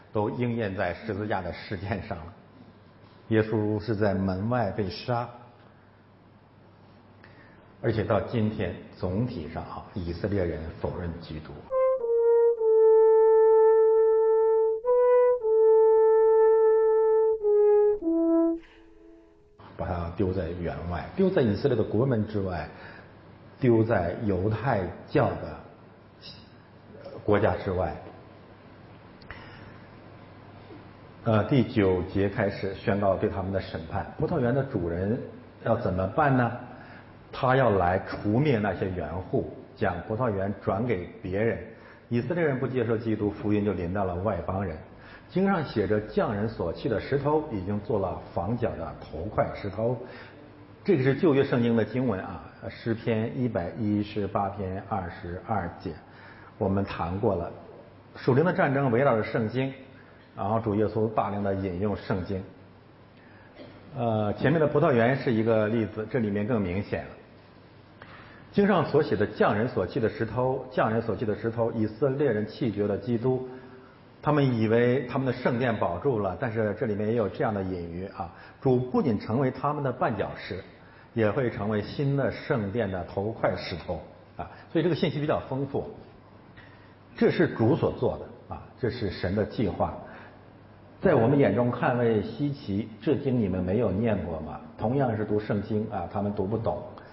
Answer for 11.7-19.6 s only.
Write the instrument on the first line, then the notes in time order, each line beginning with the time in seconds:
horn
11.70 C5
12.00 A#4
12.57 A4
14.83 B4
15.41 A4
17.40 G#4
18.01 E4